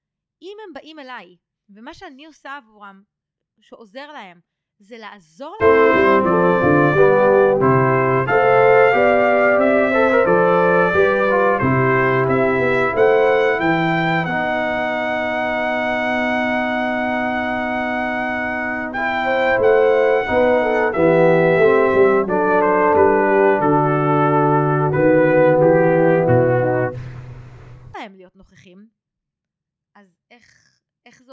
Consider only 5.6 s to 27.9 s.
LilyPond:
<<
  \new Staff \with { instrumentName = "trumpet" } { \time 4/4 \tempo 4 = 90 c''4 d''2 c''4 | f''2 e''4 d''4~ | d''4 c''4 e''4 fis''4 | g''4 fis''2.~ |
fis''1 | g''4 fis''2 e''4~ | e''4 d''8 c''8 b'4 a'4~ | a'4 b'4 g'4 fis'4 | }
  \new Staff \with { instrumentName = "horn" } { \time 4/4 e'4 a'8 f'8 g'2 | c''4 d''4. c''4. | b'4 g'2 c''4 | b'1~ |
b'1~ | b'8 c''4. b'8 a'8 g'4~ | g'4 a'4. g'8 fis'4~ | fis'2~ fis'8 e'4 dis'8 | }
  \new Staff \with { instrumentName = "trombone" } { \time 4/4 c'2 b4 e'4 | a'4 g'4. a'16 ais'16 a'4 | g'8 f'8 e'2.~ | e'4 dis'2.~ |
dis'1 | e'2 dis'4 b4 | c'4 d'2.~ | d'4 b2. | }
  \new Staff \with { instrumentName = "tuba" } { \time 4/4 a8 g8 f8 d8 g4 c4 | a4 b4 c'4 f4 | g4 c4 c'8 b8 a4 | e4 b2.~ |
b1~ | b4 a4 b4 e4 | a8 g8 fis4 g4 d4~ | d4 dis4 e4 b,4 | }
>>